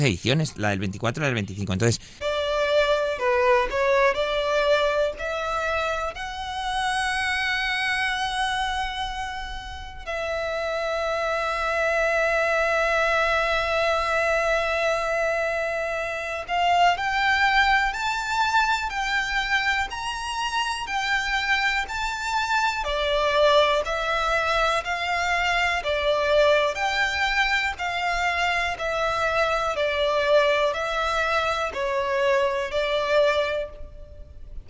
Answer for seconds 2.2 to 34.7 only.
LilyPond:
\new Staff \with { instrumentName = "violin" } { \time 4/4 \tempo 4 = 61 d''4 b'8 cis''8 d''4 e''4 | fis''1 | e''1~ | e''2~ e''8 f''8 g''4 |
a''4 g''4 ais''4 g''4 | a''4 d''4 e''4 f''4 | d''4 g''4 f''4 e''4 | d''4 e''4 cis''4 d''4 | }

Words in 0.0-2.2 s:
ediciones, la del 24 y la del 25. Entonces,